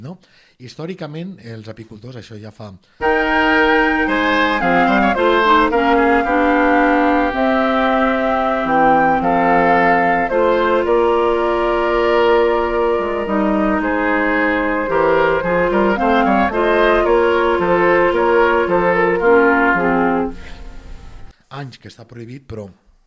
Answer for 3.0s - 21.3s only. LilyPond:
<<
  \new Staff \with { instrumentName = "flute" } { \time 4/4 \tempo 4 = 111 g''2 gis''4 f''4 | c''4 f''2. | e''2~ e''8 g''4 f''8~ | f''4. c''4 d''4.~ |
d''2. dis''4 | c''1 | f''4 dis''4 cis''4 c''4 | cis''4 c''8 ais'4. gis'4 | }
  \new Staff \with { instrumentName = "oboe" } { \time 4/4 ais'2 c''4 gis'8 c''16 cis''16 | c''4 ais'8 gis'8 g'2~ | g'2.~ g'8 a'8~ | a'4. c''4 ais'4.~ |
ais'1 | gis'2 ais'4 gis'8 ais'8 | c''8 cis''8 c''4 ais'4 a'4 | ais'4 a'4 f'2 | }
  \new Staff \with { instrumentName = "clarinet" } { \time 4/4 dis'2. c'4 | f'8 dis'8 cis'4 d'2 | c'1~ | c'4. f'2~ f'8~ |
f'2. dis'4~ | dis'2 g'4 f'4 | c'4 f'2.~ | f'2 cis'4 c'4 | }
  \new Staff \with { instrumentName = "bassoon" } { \time 4/4 dis2 gis4 f8 g8 | a4 ais4 b2 | c'2~ c'8 e4 f8~ | f4. a4 ais4.~ |
ais2~ ais8 gis8 g4 | gis2 e4 f8 g8 | a8 g8 a4 ais4 f4 | ais4 f4 ais4 f4 | }
>>